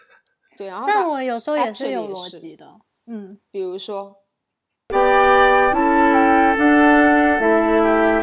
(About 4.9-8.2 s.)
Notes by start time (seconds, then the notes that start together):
4.90 B3 G4 D5 G5
5.71 C#4 E4 A5
5.77 A4
6.13 G5
6.56 D4 F#5
7.39 A3 E4 E5
7.82 G4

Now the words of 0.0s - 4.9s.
对，然后但我有时候也是有逻辑的，嗯，比如说，